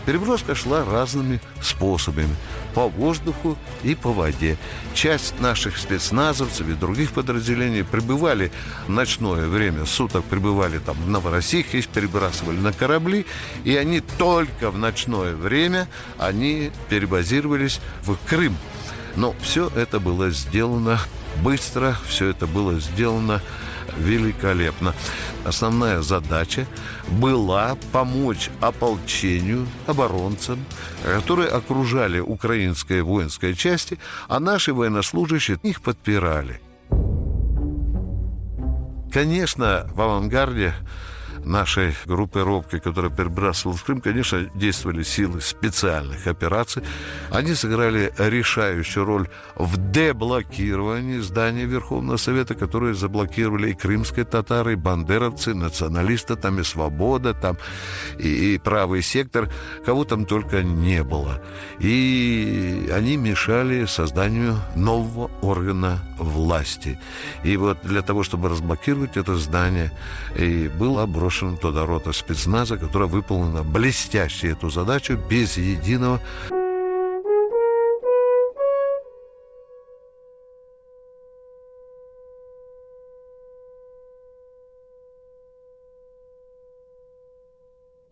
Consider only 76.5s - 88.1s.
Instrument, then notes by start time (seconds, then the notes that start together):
horn
76.50 F#4
77.24 G#4
77.51 A#4
78.02 B4
78.56 C#5
79.02 B4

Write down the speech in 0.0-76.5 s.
Переброска шла разными способами. По воздуху и по воде. Часть наших спецназовцев и других подразделений прибывали в ночное время суток, прибывали там в Новороссийск, их перебрасывали на корабли, и они только в ночное время они перебазировались в Крым. Но все это было сделано быстро, все это было сделано великолепно. Основная задача была помочь ополчению, оборонцам, которые окружали украинские воинские части, а наши военнослужащие их подпирали. Конечно, в авангарде нашей группировки, которая перебрасывалась в Крым, конечно, действовали силы специальных операций. Они сыграли решающую роль в деблокировании здания Верховного Совета, которые заблокировали и крымские татары, и бандеровцы, националисты, там и свобода, там и, и правый сектор, кого там только не было. И они мешали созданию нового органа власти. И вот для того, чтобы разблокировать это здание, и был оброшен брошена туда рота спецназа, которая выполнила блестяще эту задачу без единого